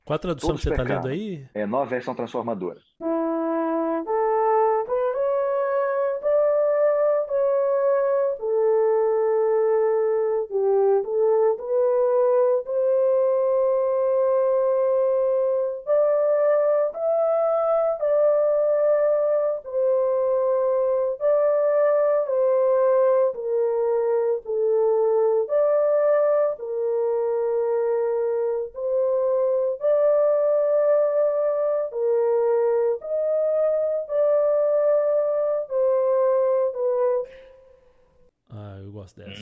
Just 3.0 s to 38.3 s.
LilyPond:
\new Staff \with { instrumentName = "horn" } { \time 4/4 \tempo 4 = 56 e'4 a'8. b'16 cis''4 d''4 | cis''4 a'2 g'8 a'8 | b'4 c''2. | d''4 e''4 d''4. c''8~ |
c''4 d''4 c''4 ais'4 | a'4 d''4 ais'2 | c''4 d''2 ais'4 | dis''4 d''4. c''4 b'8 | }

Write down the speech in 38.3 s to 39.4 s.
Ah, eu gosto dessa.